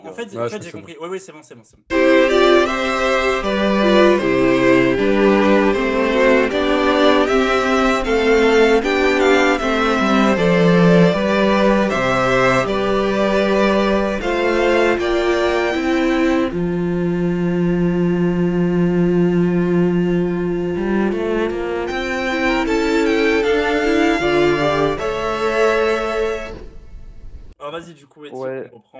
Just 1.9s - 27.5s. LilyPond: <<
  \new Staff \with { instrumentName = "violin" } { \time 4/4 \tempo 4 = 78 c''8 d''8 e''4 d''4 c''4 | b'4 c''4 d''4 e''4 | f''4 g''8 f''8 e''4 d''4~ | d''4 e''4 d''2 |
f''4 g''2 a''4~ | a''1~ | a''2 g''4 a''8 g''8 | f''2 e''2 | }
  \new Staff \with { instrumentName = "violin" } { \time 4/4 g'4 c''4 b'4 g'4~ | g'4. fis'8 g'2 | a'4 g'4 c''2 | b'4 c''4 b'2 |
c''4 d''4 c''2~ | c''1~ | c''2~ c''8. ais'16 a'4~ | a'4 d''4 cis''2 | }
  \new Staff \with { instrumentName = "viola" } { \time 4/4 e'8 f'8 g'4. f'8 e'4 | d'4 c'4 d'4 c'4~ | c'4 d'4 c'4 a'4 | g'1 |
f'2 e'4 f'4~ | f'1~ | f'2~ f'8 e'4. | d'8 e'8 f'8 g'8 a'2 | }
  \new Staff \with { instrumentName = "cello" } { \time 4/4 c'2 g4 c4 | g4 a4 b4 c'4 | a4 b4 a8 g8 f4 | g4 c4 g2 |
a4 ais4 c'4 f4~ | f1~ | f8 g8 a8 ais8 c'4 cis'4 | d'4 d4 a2 | }
>>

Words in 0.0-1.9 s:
En fait, Ouais, en je fait pense j'ai compris. Oui, oui, c'est bon, c'est bon, c'est bon.